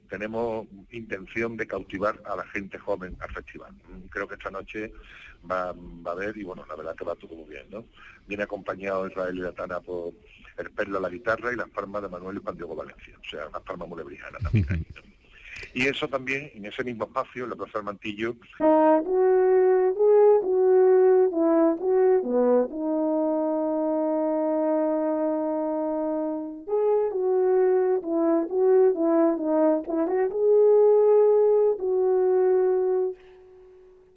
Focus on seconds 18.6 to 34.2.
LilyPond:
\new Staff \with { instrumentName = "horn" } { \time 4/4 \tempo 4 = 132 dis'4 fis'2 gis'4 | fis'2 e'4 fis'4 | b4 dis'2.~ | dis'1~ |
dis'4.~ dis'16 gis'4 fis'4~ fis'16~ | fis'8. e'4 fis'4 e'4 dis'16~ | dis'8. e'8 fis'8 gis'2~ gis'16~ | gis'4 fis'2. | }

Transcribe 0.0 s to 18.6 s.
Tenemos intención de cautivar a la gente joven al festival. Creo que esta noche va, a haber, y bueno, la verdad que va todo muy bien, ¿no? Viene acompañado Israel y la Tana por el perlo a la guitarra y las palmas de Manuel y Juan Diego Valencia, o sea, las palmas mulebrijanas también. Y eso también, en ese mismo espacio, en la Plaza del Mantillo,